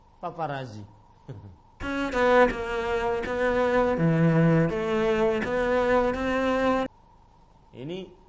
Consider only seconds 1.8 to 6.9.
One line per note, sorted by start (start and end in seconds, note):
1.82 2.13 C#4
2.13 2.49 B3
2.50 3.23 A#3
3.26 3.97 B3
3.97 4.69 E3
4.69 5.41 A3
5.44 6.14 B3
6.14 6.86 C4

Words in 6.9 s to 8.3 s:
ini